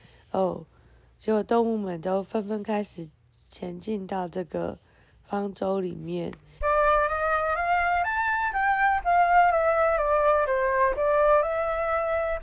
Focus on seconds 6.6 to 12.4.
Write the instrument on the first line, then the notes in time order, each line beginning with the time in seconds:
flute
6.61 D5
7.08 D#5
7.56 F5
8.04 A5
8.52 G5
9.04 F5
9.51 E5
9.97 D5
10.46 C5
10.96 D5
11.42 E5